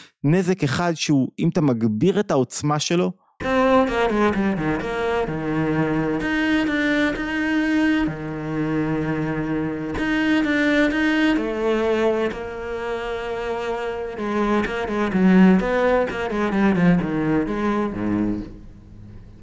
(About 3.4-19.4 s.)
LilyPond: \new Staff \with { instrumentName = "cello" } { \time 4/4 \tempo 4 = 128 c'4 ais8 gis8 g8 dis8 ais4 | dis2 dis'4 d'4 | dis'2 dis2~ | dis2 dis'4 d'4 |
dis'4 a2 ais4~ | ais2. gis4 | ais8 gis8 fis4 b4 ais8 gis8 | g8 f8 dis4 gis4 gis,4 | }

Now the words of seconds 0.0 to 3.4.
נזק אחד שהוא, אם אתה מגביר את העוצמה שלו,